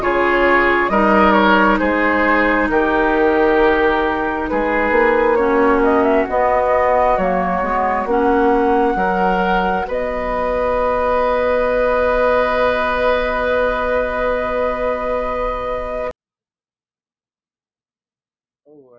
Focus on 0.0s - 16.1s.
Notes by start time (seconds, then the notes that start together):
0.00 C#3 F4 G#4 C#5
0.89 G3 D#4 A#4 D#5
1.32 C#5
1.78 G#3 G#4 C5
2.69 D#3 G4 A#4
4.48 G#3 G#4 B4
4.90 A#3
5.35 C#4 F#4 C#5
5.83 D#5
6.03 E5
6.29 B3 D#5
7.17 F#3 A#3 C#5
7.61 G#3 B3
8.05 A#3 C#4 F#5
8.95 F#3 F#4 A#4
9.87 B3 B4 D#5